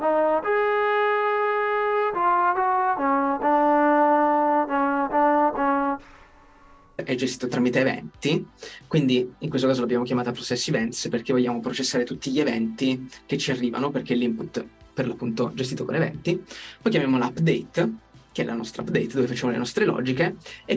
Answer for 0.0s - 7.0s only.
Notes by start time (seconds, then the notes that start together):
0.00 D#4
0.43 G#4
2.14 F4
2.56 F#4
2.97 C#4
3.42 D4
4.67 C#4
5.10 D4
5.56 C#4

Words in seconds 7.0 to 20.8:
è gestito tramite eventi, quindi in questo caso l'abbiamo chiamata process events perché vogliamo processare tutti gli eventi che ci arrivano, perché l'input per l'appunto gestito con eventi. Poi chiamiamo l'update, che è la nostra update dove facciamo le nostre logiche, e